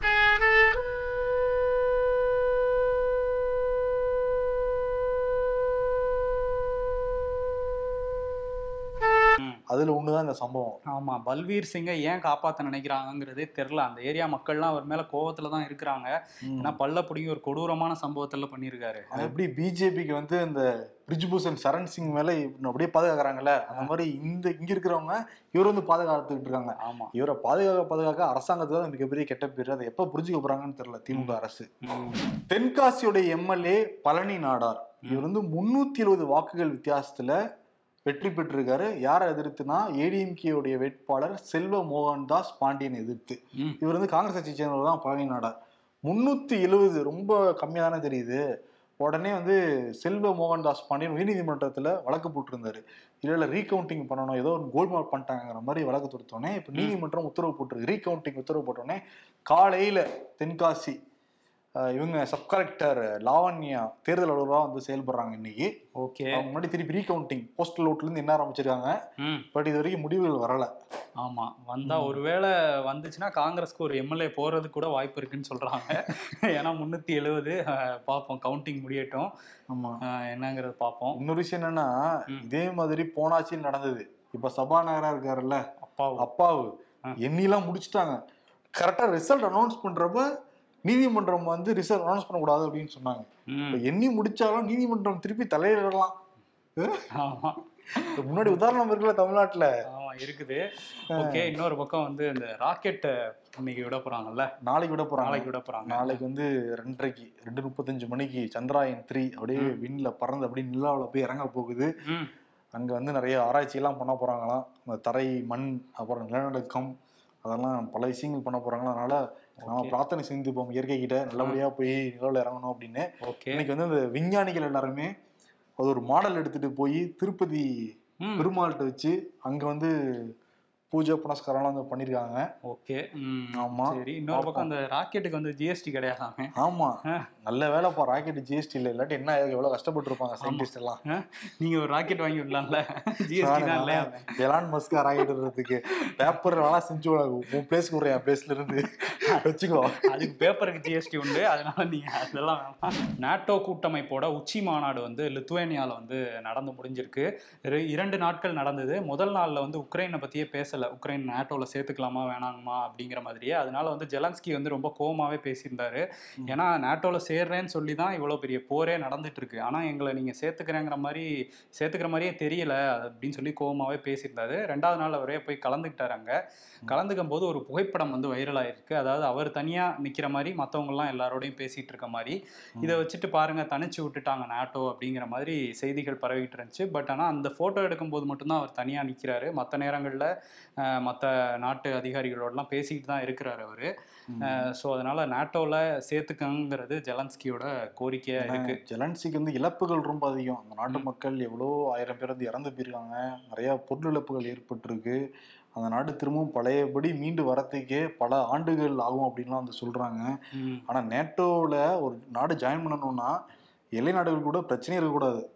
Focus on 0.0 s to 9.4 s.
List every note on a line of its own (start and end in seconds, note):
0.02 0.40 G#4
0.40 0.75 A4
0.75 9.00 B4
9.00 9.38 A4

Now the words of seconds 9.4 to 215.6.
அதுல ஒண்ணுதான் இந்த சம்பவம். ஆமா பல்வீர் சிங்கை ஏன் காப்பாத்த நினைக்கிறாங்கிறதே தெரியல. அந்த ஏரியா மக்கள்லாம் அவர் மேல கோவத்துல தான் இருக்கிறாங்க. ஏன்னா பல்ல பிடிங்கி ஒரு கொடூரமான சம்பவத்துல பண்ணியிருக்காரு. எப்படி பிஜேபிக்கு வந்து இந்த பிரிஜ்பூஷன் சரண் சிங் மேல அப்படியே பாதுகாக்கிறாங்கல்ல? அந்த மாதிரி இந்த இங்க இருக்கிறவங்க இவர் வந்து பாதுகாத்துக்கிட்டு இருக்காங்க. ஆமா. இவரை பாதுகாக்க பாதுகாக்க அரசாங்கத்துக்கு தான் மிகப்பெரிய கெட்ட பேர். அதை எப்ப புரிஞ்சுக்க போறாங்கன்னு தெரியல திமுக அரசு. தென்காசியுடைய எம்எல்ஏ பழனி நாடார். இவர் வந்து முன்னூத்தி எழுபது வாக்குகள் வித்தியாசத்துல வெற்றி பெற்றிருக்காரு. யாரை எதிர்த்துனா ஏடிஎம்கே உடைய வேட்பாளர் செல்வ மோகன்தாஸ் பாண்டியன் எதிர்த்து. இவர் வந்து காங்கிரஸ் கட்சியை சேர்ந்தவர் தான் பழனி நாடார். முன்னூத்தி எழுபது ரொம்ப கம்மியா தானே தெரியுது. உடனே வந்து செல்வ மோகன்தாஸ் பாண்டியன் உயர்நீதிமன்றத்துல வழக்கு போட்டிருந்தாரு. இல்ல இல்ல ரீகவுண்டிங் பண்ணணும் ஏதோ ஒரு கோல்மால் பண்ணிட்டாங்கிற மாதிரி வழக்கு தொடுத்தோடனே இப்ப நீதிமன்றம் உத்தரவு போட்டிருக்கு. ரீகவுண்டிங் உத்தரவு போட்டோடனே காலையில தென்காசி இவங்க சப் கலெக்டர் லாவண்யா தேர்தல் அலுவலராக வந்து செயல்படுறாங்க இன்னைக்கு. ஓகே. அவங்க முன்னாடி திருப்பி ரீகவுண்டிங் போஸ்டல் ஓட்டுல இருந்து என்ன ஆரம்பிச்சிருக்காங்க. பட் இது வரைக்கும் முடிவுகள் வரல. ஆமா. வந்தா ஒருவேளை வந்துச்சுன்னா காங்கிரஸ்க்கு ஒரு எம்எல்ஏ போறது கூட வாய்ப்பு இருக்குன்னு சொல்றாங்க. ஏன்னா முன்னூத்தி எழுபது பார்ப்போம் கவுண்டிங் முடியட்டும். ஆமா. என்னங்கிறது பார்ப்போம் இன்னொரு விஷயம் என்னன்னா. இதே மாதிரி போனாச்சின்னு நடந்தது. இப்ப சபாநாயகரா இருக்காருல்ல. அப்பாவு. ஆ. எண்ணிலாம் முடிச்சிட்டாங்க. கரெக்டா ரிசல்ட் அனௌன்ஸ் பண்றப்ப நீதிமன்றம் வந்து ரிசல்ட் அனௌன்ஸ் பண்ணக்கூடாது அப்படின்னு சொன்னாங்க. எண்ணி முடிச்சாலும் நீதிமன்றம் திருப்பி தலையிடலாம் முன்னாடி உதாரணம் இருக்குல்ல தமிழ்நாட்டுல. ஆமா இருக்குது. ஓகே இன்னொரு பக்கம் வந்து இந்த ராக்கெட் இன்னைக்கு விட போறாங்கல்ல? நாளைக்கு விட போறாங்க. நாளைக்கு விட போறாங்க. நாளைக்கு வந்து ரெண்டரைக்கு ரெண்டு முப்பத்தஞ்சு மணிக்கு சந்திராயன் த்ரீ அப்படியே விண்ல பறந்து அப்படியே நிலாவுல போய் இறங்க போகுது. அங்க வந்து நிறைய ஆராய்ச்சி எல்லாம் பண்ண போறாங்களாம். இந்த தரை மண் அப்புறம் நிலநடுக்கம் அதெல்லாம் பல விஷயங்கள் பண்ண போறாங்களாம். அதனால நாம பிரார்த்தனை செஞ்சுப்போம். இயற்கை கிட்ட நல்லபடியா போய் நிலவுல இறங்கணும் அப்படின்னு. இன்னைக்கு வந்து இந்த விஞ்ஞானிகள் எல்லாருமே அது ஒரு மாடல் எடுத்துட்டு போய் திருப்பதி பெருமாள்கிட்ட வச்சு அங்க வந்து பூஜை புனஸ்காரம்லாம் வந்து பண்ணிருக்காங்க. ஓகே ஆமா. சரி. இன்னொரு பக்கம் அந்த ராக்கெட்டுக்கு வந்து ஜிஎஸ்டி கிடையாதாமே. ஆமா. நல்ல வேலைப்பா ராக்கெட் ஜிஎஸ்டி இல்ல இல்லாட்டி என்ன எவ்வளவு கஷ்டப்பட்டு இருப்பாங்க சயின்டிஸ்ட் எல்லாம்? நீங்க ஒரு ராக்கெட் வாங்கி விடலாம்ல? ஜிஎஸ்டி தான் இல்லையா? எலான் மஸ்கா ராக்கெட் விடுறதுக்கு. பேப்பர் வேணா செஞ்சு. உன் பிளேஸ்க்கு விடுறேன் பிளேஸ்ல இருந்து. வச்சுக்கோ. அதுக்கு பேப்பருக்கு ஜிஎஸ்டி உண்டு. அதனால நீங்க அதெல்லாம் வேணாம். நாட்டோ கூட்டமைப்போட உச்சி மாநாடு வந்து லித்துவேனியால வந்து நடந்து முடிஞ்சிருக்கு. இரு- இரண்டு நாட்கள் நடந்தது. முதல் நாள்ல வந்து உக்ரைனை பத்தியே பேசல. உக்ரைன் நாட்டோல சேர்த்துக்கலாமா வேணாமா அப்படிங்கிற மாதிரியே. அதனால வந்து ஜெலன்ஸ்கி வந்து ரொம்ப கோவமாவே பேசியிருந்தாரு. ஏன்னா நாட்டோல சேர்றேன்னு சொல்லி தான் இவ்வளவு பெரிய போரே நடந்துட்டு இருக்கு ஆனா எங்களை நீங்க சேர்த்துக்கிறேங்கிற மாதிரி சேர்த்துக்கிற மாதிரியே தெரியல அப்படின்னு சொல்லி கோவமாவே பேசியிருந்தாரு. ரெண்டாவது நாள் அவரே போய் கலந்துக்கிட்டாரு அங்க. கலந்துக்கும் போது ஒரு புகைப்படம் வந்து வைரல் ஆயிருக்கு. அதாவது அவர் தனியா நிக்கிற மாதிரி மத்தவங்க எல்லாம் எல்லாரோடையும் பேசிட்டு இருக்க மாதிரி இதை வச்சுட்டு பாருங்க தனிச்சு விட்டுட்டாங்க நாட்டோ அப்படிங்கிற மாதிரி செய்திகள் பரவிட்டு இருந்துச்சு. பட் ஆனா அந்த போட்டோ எடுக்கும்போது மட்டும்தான் அவர் தனியா நிக்கிறாரு. மற்ற நேரங்கள்ல மத்த நாட்டு அதிகாரிகளோடலாம் பேசிட்டு தான் இருக்கிறாரு அவரு. ஸோ அதனால நாட்டோல சேர்த்துக்கங்கிறது ஜெலன்ஸ்கியோட கோரிக்கையா இருக்கு. ஜெலன்சிக்கு வந்து இழப்புகள் ரொம்ப அதிகம். அந்த நாட்டு மக்கள் எவ்வளோ ஆயிரம் பேர் வந்து இறந்து போயிருக்காங்க. நிறைய பொருள் இழப்புகள் ஏற்பட்டிருக்கு. அந்த நாடு திரும்பவும் பழையபடி மீண்டு வரத்துக்கே பல ஆண்டுகள் ஆகும் அப்படின்லாம் வந்து சொல்றாங்க. ம். ஆனா நேட்டோவில் ஒரு நாடு ஜாயின் பண்ணணும்னா எல்லை நாடுகள் கூட பிரச்சனை இருக்கக்கூடாது.